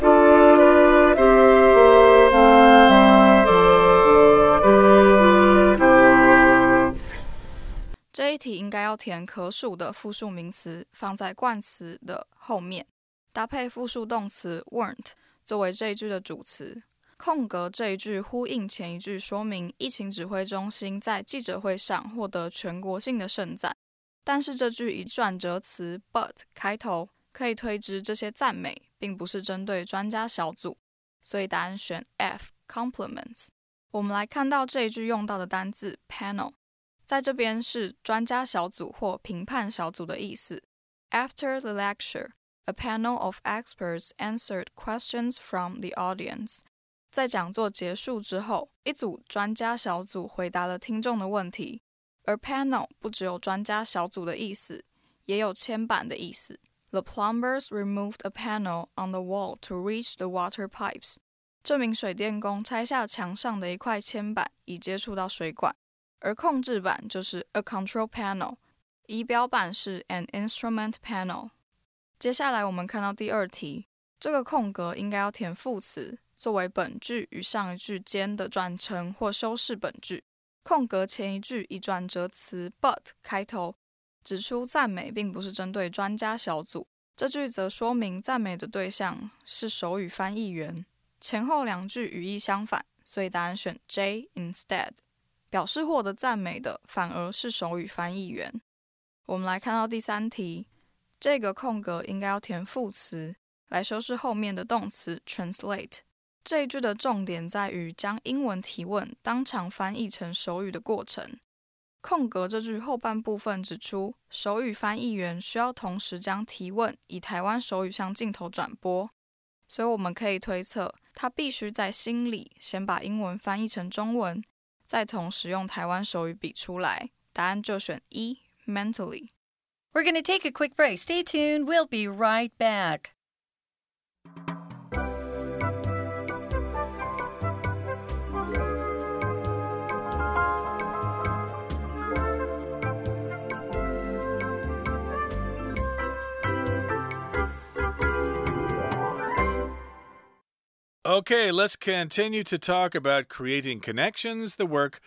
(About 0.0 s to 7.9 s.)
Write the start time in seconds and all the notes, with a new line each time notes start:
0.00 D4 F4 A4 D5
0.58 B4
1.14 C4 G4 C5 E5
1.73 A#3
2.31 A3 C4 F5
2.87 G3 E5
3.44 F3 A4 D5
4.03 D3
4.62 G3 G4 B4
5.19 F4
5.76 C3 E4 G4 C5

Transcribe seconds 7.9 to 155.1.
这一题应该要填可数的复数名词放在冠词的后面，搭配复数动词 weren't 作为这一句的主词。空格这一句呼应前一句，说明疫情指挥中心在记者会上获得全国性的盛赞。但是这句以转折词 but 开头，可以推知这些赞美并不是针对专家小组，所以答案选 F compliments。我们来看到这一句用到的单字 panel，在这边是专家小组或评判小组的意思。After the lecture, a panel of experts answered questions from the audience. 在讲座结束之后，一组专家小组回答了听众的问题。而 panel 不只有专家小组的意思，也有铅板的意思。The plumbers removed a panel on the wall to reach the water pipes。这名水电工拆下墙上的一块铅板，以接触到水管。而控制板就是 a control panel，仪表板是 an instrument panel。接下来我们看到第二题，这个空格应该要填副词。作为本句与上一句间的转承或修饰本句。空格前一句以转折词 but 开头，指出赞美并不是针对专家小组。这句则说明赞美的对象是手语翻译员。前后两句语义相反，所以答案选 J instead。表示获得赞美的反而是手语翻译员。我们来看到第三题，这个空格应该要填副词 来修饰后面的动词 translate。这一句的重点在于将英文提问当场翻译成手语的过程。空格这句后半部分指出，手语翻译员需要同时将提问以台湾手语向镜头转播，所以我们可以推测，他必须在心里先把英文翻译成中文。再同时用台湾手语比出来，答案就选一 mentally。We're going to take a quick break. Stay tuned. We'll be right back. Okay, let's continue to talk about creating connections, the work